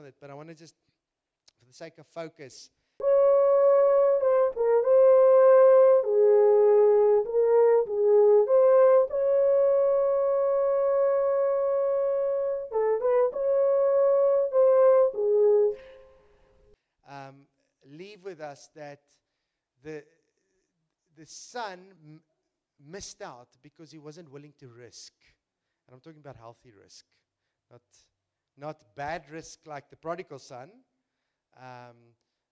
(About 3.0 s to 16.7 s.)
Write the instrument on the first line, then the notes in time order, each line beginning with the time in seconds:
horn
3.00 C#5
4.21 C5
4.56 A#4
4.83 C5
6.03 G#4
7.25 A#4
7.86 G#4
8.47 C5
9.10 C#5
12.71 A4
13.01 B4
13.32 C#5
14.51 C5
15.13 G#4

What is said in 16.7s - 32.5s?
um, leave with us that the, the son m- missed out because he wasn't willing to risk. And I'm talking about healthy risk, not, not bad risk like the prodigal son, um,